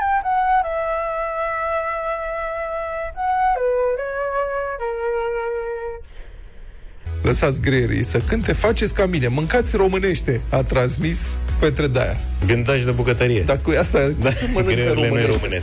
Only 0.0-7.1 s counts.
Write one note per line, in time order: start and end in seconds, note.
0.00 0.21 G5
0.22 0.62 F#5
0.62 3.12 E5
3.14 3.55 F#5
3.55 3.96 B4
3.96 4.78 C#5
4.78 6.03 A#4